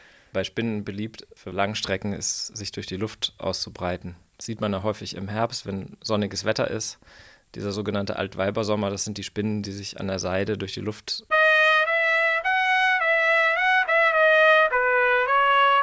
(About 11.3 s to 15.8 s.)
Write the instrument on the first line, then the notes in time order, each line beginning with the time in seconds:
trumpet
11.31 D#5
11.86 E5
12.44 F#5
13.00 E5
13.56 F#5
13.87 E5
14.12 D#5
14.71 B4
15.26 C#5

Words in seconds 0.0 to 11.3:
Bei Spinnen beliebt für Langstrecken ist, sich durch die Luft auszubreiten. Das sieht man ja häufig im Herbst, wenn sonniges Wetter ist. Dieser sogenannte Altweibersommer, das sind die Spinnen, die sich an der Seide durch die Luft